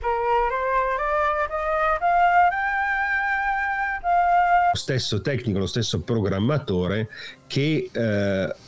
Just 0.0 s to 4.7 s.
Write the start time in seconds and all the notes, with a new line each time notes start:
0.02 A#4
0.50 C5
0.97 D5
1.49 D#5
2.00 F5
2.50 G5
4.02 F5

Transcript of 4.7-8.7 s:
stesso tecnico, lo stesso programmatore che eh,